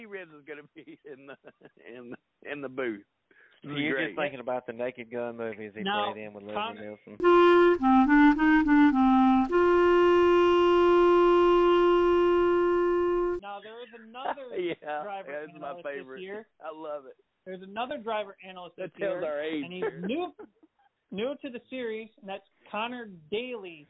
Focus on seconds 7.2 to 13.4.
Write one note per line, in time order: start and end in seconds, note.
7.20 7.76 F4
7.79 8.06 C4
8.06 8.34 D4
8.35 8.63 D#4
8.64 8.91 D4
8.91 9.47 C4
9.49 13.39 F4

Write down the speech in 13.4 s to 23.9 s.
Now there is another yeah, driver that's my analyst favorite. this year. I love it. There's another driver analyst this That tells year, our age. and he's new new to the series, and that's Conor Daly.